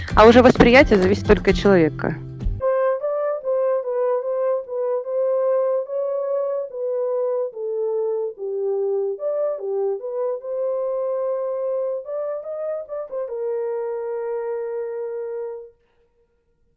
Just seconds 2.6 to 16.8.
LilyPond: \new Staff \with { instrumentName = "horn" } { \time 4/4 \tempo 4 = 146 c''4 d''4 c''4 b'4 | c''4 b'4 c''2 | cis''2 b'2 | a'2 g'2 |
d''4 g'4 b'4 c''4~ | c''2. d''4 | dis''4 d''8 c''8 ais'2~ | ais'1 | }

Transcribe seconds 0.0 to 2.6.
А уже восприятие зависит только от человека